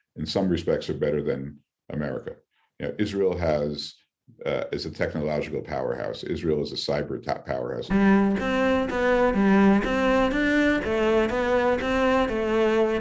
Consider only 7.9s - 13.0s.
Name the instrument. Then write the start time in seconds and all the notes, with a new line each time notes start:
cello
7.90 G3
8.40 C4
8.90 B3
9.33 G3
9.84 C4
10.31 D4
10.84 A3
11.29 B3
11.81 C4
12.28 A3